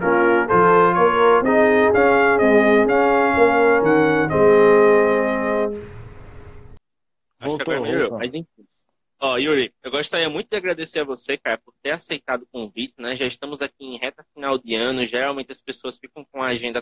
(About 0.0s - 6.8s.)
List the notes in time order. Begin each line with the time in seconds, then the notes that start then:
0.00 A#3 C#4 F4 A#4
0.46 F3 F4 A4 C5
0.94 A#3 A#4 C#5
1.41 C4 D#4 G#4 D#5
1.93 C#4 F5
2.38 G#3 C4 D#5
2.86 C#4 F5
3.37 A#3 A#4
3.81 D#3 F#5
4.29 G#3 C4 G#4 D#5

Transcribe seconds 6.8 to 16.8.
Acho voltou, que agora melhorou, mas enfim. Ó, Yuri, eu gostaria muito de agradecer a você, cara, por ter aceitado o convite, né? Já estamos aqui em reta final de ano, geralmente as pessoas ficam com a agenda